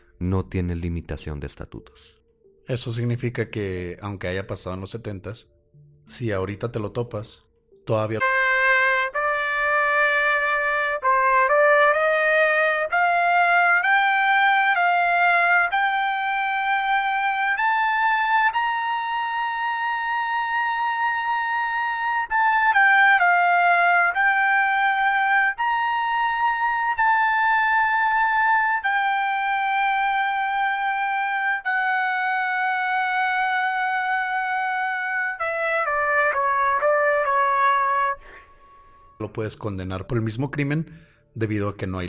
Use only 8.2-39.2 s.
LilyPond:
\new Staff \with { instrumentName = "trumpet" } { \time 4/4 \tempo 4 = 64 c''4 d''2 c''8 d''8 | dis''4 f''4 g''4 f''4 | g''2 a''4 ais''4~ | ais''2. a''8 g''8 |
f''4 g''4. ais''4. | a''2 g''2~ | g''4 fis''2.~ | fis''4 e''8 d''8 cis''8 d''8 cis''4 | }